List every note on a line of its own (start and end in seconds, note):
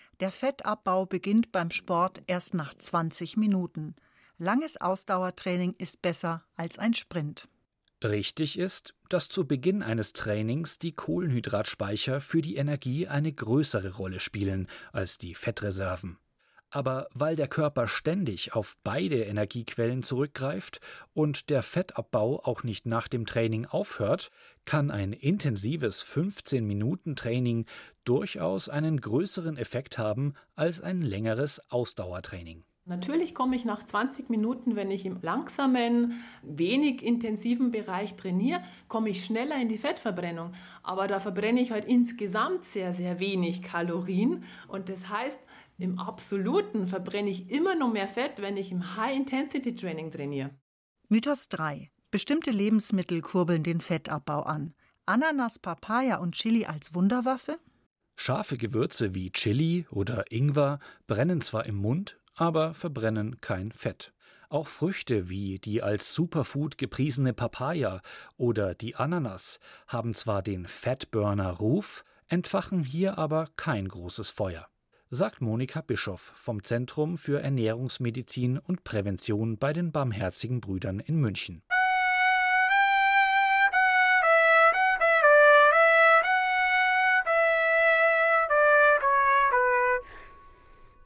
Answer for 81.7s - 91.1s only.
81.70 82.69 F#5
82.69 83.70 G5
83.71 84.22 F#5
84.22 84.73 E5
84.73 84.98 F#5
85.00 85.22 E5
85.22 85.72 D5
85.72 86.22 E5
86.23 87.24 F#5
87.26 88.49 E5
88.49 88.99 D5
89.01 89.51 C#5
89.51 90.01 B4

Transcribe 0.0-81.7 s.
Der Fettabbau beginnt beim Sport erst nach 20 Minuten. Langes Ausdauertraining ist besser als ein Sprint. Richtig ist, dass zu Beginn eines Trainings die Kohlenhydratspeicher für die Energie eine größere Rolle spielen als die Fettreserven. Aber weil der Körper ständig auf beide Energiequellen zurückgreift und der Fettabbau auch nicht nach dem Training aufhört, kann ein intensives 15 Minuten Training durchaus einen größeren Effekt haben als ein längeres Ausdauertraining. Natürlich komme ich nach 20 Minuten, wenn ich im langsamen, wenig intensiven Bereich trainiere, komme ich schneller in die Fettverbrennung. Aber da verbrenne ich halt insgesamt sehr, sehr wenig Kalorien. Und das heißt, im Absoluten verbrenne ich immer noch mehr Fett, wenn ich im High-Intensity-Training trainiere. Mythos 3. Bestimmte Lebensmittel kurbeln den Fettabbau an. Ananas, Papaya und Chili als Wunderwaffe? Scharfe Gewürze wie Chili oder Ingwer brennen zwar im Mund, aber verbrennen kein Fett. Auch Früchte wie die als Superfood gepriesene Papaya oder die Ananas haben zwar den Fettburner-Ruf, entfachen hier aber kein großes Feuer sagt Monika Bischoff vom Zentrum für Ernährungsmedizin und Prävention bei den Barmherzigen Brüdern in München.